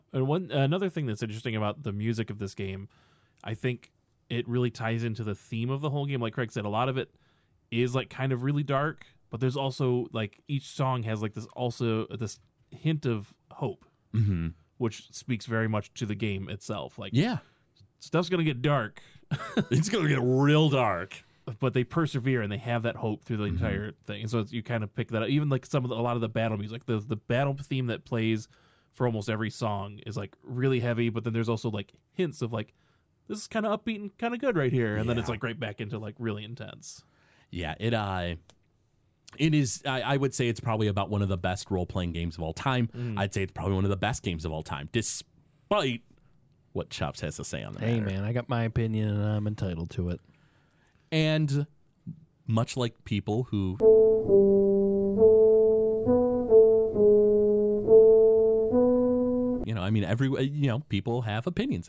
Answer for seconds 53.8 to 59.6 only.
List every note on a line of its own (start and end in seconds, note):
53.80 54.25 A3
54.27 55.16 G3
55.16 56.06 A3
56.06 56.48 B3
56.48 56.93 A3
56.94 57.83 G#3
57.86 58.71 A3
58.71 59.60 B3